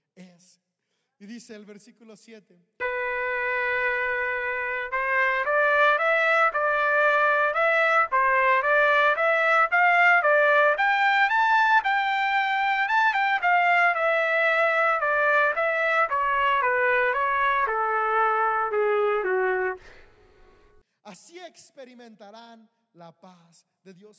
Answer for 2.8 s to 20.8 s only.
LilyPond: \new Staff \with { instrumentName = "trumpet" } { \time 4/4 \tempo 4 = 113 b'1 | c''4 d''4 e''4 d''4~ | d''4 e''4 c''4 d''4 | e''4 f''4 d''4 g''4 |
a''4 g''2 a''8 g''8 | f''4 e''2 d''4 | e''4 cis''4 b'4 cis''4 | a'2 gis'4 fis'4 | }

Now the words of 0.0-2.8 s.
es. Y dice el versículo 7,